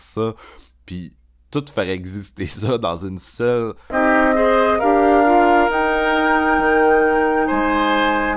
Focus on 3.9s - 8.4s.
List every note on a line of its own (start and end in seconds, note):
3.90 4.80 C4
3.90 4.34 D#4
3.90 4.35 G4
3.90 4.80 D#5
4.34 4.79 G#4
4.34 4.79 C5
4.79 5.69 D4
4.79 5.25 G4
4.79 7.47 A#4
4.79 5.69 F5
5.25 5.69 F4
5.69 6.58 D#4
5.69 8.37 D#4
5.69 7.47 G5
6.58 7.47 D#3
7.47 8.37 G#3
7.47 8.36 C5
7.47 8.36 G#5